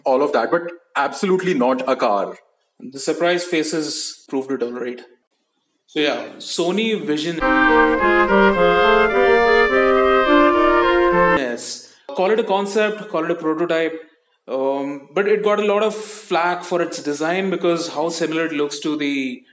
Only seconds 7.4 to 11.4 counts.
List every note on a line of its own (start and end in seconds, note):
7.40 7.67 C4
7.40 7.98 D#4
7.40 7.97 G4
7.40 8.55 C5
7.67 7.95 A#3
7.98 8.28 G#3
7.98 8.27 F4
7.98 8.27 G#4
8.27 8.55 G3
8.27 8.55 G4
8.27 8.52 A#4
8.52 8.82 F3
8.52 9.10 G#4
8.52 9.08 C5
8.52 9.69 F5
8.82 9.10 A3
9.08 9.25 B3
9.08 9.38 G4
9.08 9.94 D5
9.25 9.68 A#3
9.43 9.69 G#4
9.68 10.25 C4
9.68 10.25 G4
9.68 10.25 D#5
9.95 10.53 C5
10.25 10.54 D4
10.25 11.25 F4
10.25 10.81 D5
10.53 10.83 D#4
10.53 11.10 A#4
10.81 11.12 F4
10.81 11.37 C5
11.11 11.37 F3
11.11 11.37 A4
11.26 11.37 D#4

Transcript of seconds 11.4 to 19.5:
S. Call it a concept, call it a prototype, um, but it got a lot of flack for its design because how similar it looks to the